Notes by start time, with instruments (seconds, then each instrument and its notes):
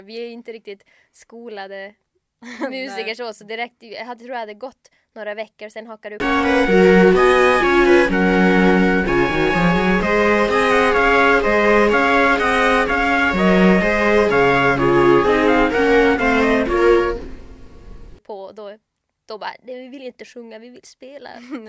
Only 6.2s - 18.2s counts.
6.20 cello A#3, viola C#4 C#5, trumpet F#5
6.44 viola B4
6.67 cello F#3, viola F#4 A#4
7.13 cello B3, viola D#5, trumpet G#5
7.59 cello C#4, viola F4 C#5
7.85 viola B4
8.08 cello F#3, viola C#4 A#4, trumpet F#5
9.06 cello C#3, viola F4 C#5, trumpet G#5
9.29 cello D#3, viola F#4
9.54 cello F3, viola G#4
9.75 cello F#3
10.01 cello G#3, viola C5, trumpet D#5
10.48 cello C4, viola D#5, trumpet G#5
10.70 trumpet F#5
10.92 cello C#4, viola C#5, trumpet F5
11.42 cello G#3, viola C5, trumpet D#5
11.89 cello C#4, viola C#5, trumpet F5
12.38 cello C4, viola D#5, trumpet F#5
12.86 cello C#4, viola C#5, trumpet F5
13.33 cello F#3, viola A#4, trumpet D#5
13.81 cello G#3, viola G#4 C5
14.29 cello C#3, viola C#5, trumpet F5
14.77 viola F4 G#4, trumpet C#5
15.24 cello C4, viola D#4, trumpet D#5
15.47 trumpet F5
15.70 cello A#3, viola C#4 A#4, trumpet F#5
16.18 cello A3, viola C4 C5, trumpet F5
16.42 trumpet D#5
16.66 cello A#3, viola F4 A#4, trumpet C#5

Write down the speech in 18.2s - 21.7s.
på och då då bara, vi vill inte sjunga, vi vill spela punk.